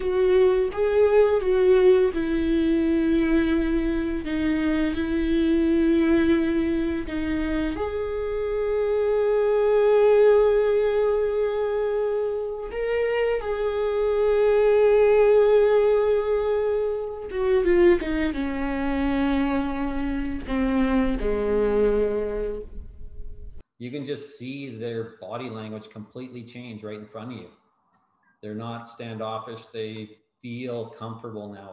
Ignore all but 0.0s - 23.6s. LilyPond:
\new Staff \with { instrumentName = "viola" } { \time 4/4 \tempo 4 = 85 fis'4 gis'4 fis'4 e'4~ | e'2 dis'4 e'4~ | e'2 dis'4 gis'4~ | gis'1~ |
gis'2 ais'4 gis'4~ | gis'1~ | gis'8 fis'8 f'8 dis'8 cis'2~ | cis'4 c'4 gis2 | }